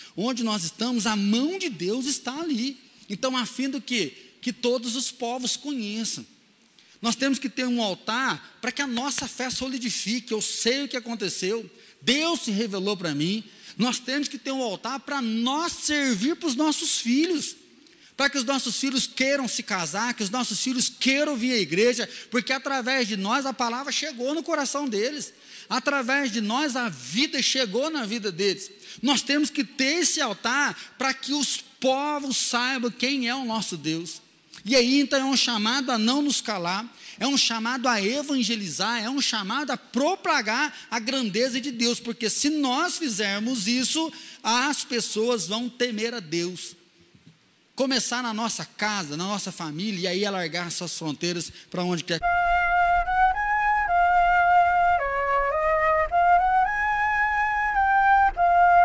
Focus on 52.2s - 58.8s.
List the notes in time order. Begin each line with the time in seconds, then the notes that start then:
52.22 F5
53.05 F#5
53.33 G#5
53.87 F5
54.99 C#5
55.51 D#5
56.10 F5
56.38 F#5
56.64 G#5
57.75 G5
58.36 F5